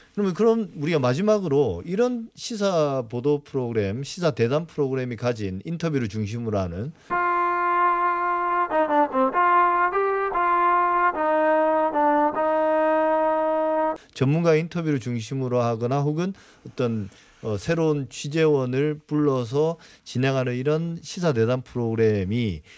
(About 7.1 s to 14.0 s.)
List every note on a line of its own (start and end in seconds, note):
7.10 8.70 F4
8.70 8.89 D#4
8.89 9.09 D4
9.12 9.32 C4
9.33 9.92 F4
9.92 10.32 G4
10.33 11.14 F4
11.14 11.92 D#4
11.92 12.33 D4
12.35 13.96 D#4